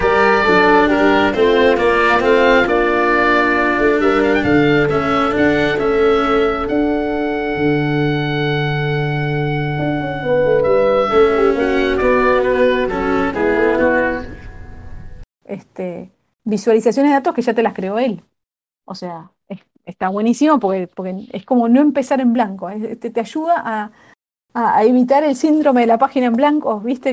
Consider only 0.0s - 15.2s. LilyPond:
<<
  \new Staff \with { instrumentName = "oboe" } { \time 4/4 \tempo 4 = 135 d''2 ais'4 c''4 | d''4 f''4 d''2~ | d''4 e''8 f''16 g''16 f''4 e''4 | fis''4 e''2 fis''4~ |
fis''1~ | fis''1 | e''2 fis''4 d''4 | b'4 a'4 gis'4 fis'4 | }
  \new Staff \with { instrumentName = "horn" } { \time 4/4 ais'4 a'4 g'4 f'4~ | f'1~ | f'4 ais'4 a'2~ | a'1~ |
a'1~ | a'2. b'4~ | b'4 a'8 g'8 fis'2~ | fis'2 e'2 | }
  \new Staff \with { instrumentName = "cello" } { \time 4/4 g'4 d'2 c'4 | ais4 c'4 d'2~ | d'2. cis'4 | d'4 cis'2 d'4~ |
d'1~ | d'1~ | d'4 cis'2 b4~ | b4 cis'4 b2 | }
  \new Staff \with { instrumentName = "tuba" } { \time 4/4 g4 fis4 g4 a4 | ais4 a4 ais2~ | ais8 a8 g4 d4 a4 | d'4 a2 d'4~ |
d'4 d2.~ | d2 d'8 cis'8 b8 a8 | g4 a4 ais4 b4~ | b4 fis4 gis8 a8 b4 | }
>>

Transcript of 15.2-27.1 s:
este, visualizaciones de datos que ya te las creó él. O sea, está buenísimo porque, porque, es como no empezar en blanco. te ayuda a, a, evitar el síndrome de la página en blanco, ¿viste?